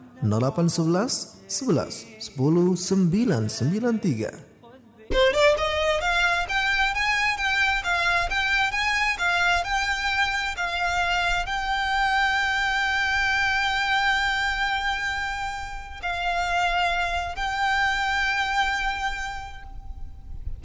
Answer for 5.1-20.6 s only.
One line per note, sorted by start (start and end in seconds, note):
5.12 5.33 C5
5.33 5.55 D5
5.57 6.00 D#5
6.00 6.46 F5
6.48 6.94 G5
6.94 7.37 G#5
7.37 7.82 G5
7.83 8.29 F5
8.30 8.71 G5
8.71 9.17 G#5
9.18 9.63 F5
9.64 10.55 G5
10.57 11.46 F5
11.46 16.00 G5
16.02 17.35 F5
17.35 19.63 G5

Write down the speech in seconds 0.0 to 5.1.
0811 11 10 993.